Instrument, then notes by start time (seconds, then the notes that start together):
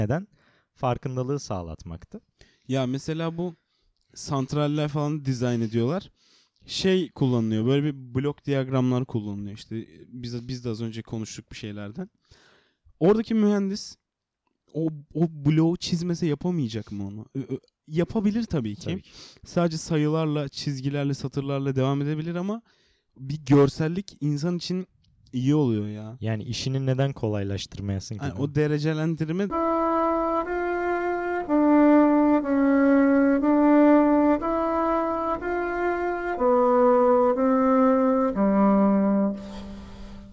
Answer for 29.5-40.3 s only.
bassoon
29.50 E4
30.45 F4
31.47 D4
32.42 C#4
33.40 D4
34.40 E4
35.40 F4
36.37 B3
37.34 C4
38.34 G3